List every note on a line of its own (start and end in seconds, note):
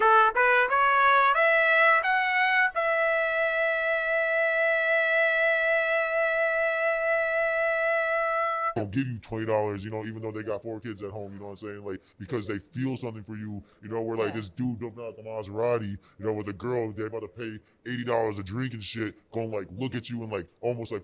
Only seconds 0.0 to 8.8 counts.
0.00 0.34 A4
0.35 0.69 B4
0.69 1.34 C#5
1.34 2.02 E5
2.03 2.70 F#5
2.74 8.76 E5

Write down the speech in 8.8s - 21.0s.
gonna give you twenty dollars you know even though they got four kids at home you know what i'm saying like because they feel something for you you know where like Yeah. this dude jumping out the maserati you know with a girl they about to pay eighty dollars a drink and shit gonna like look at you and like almost like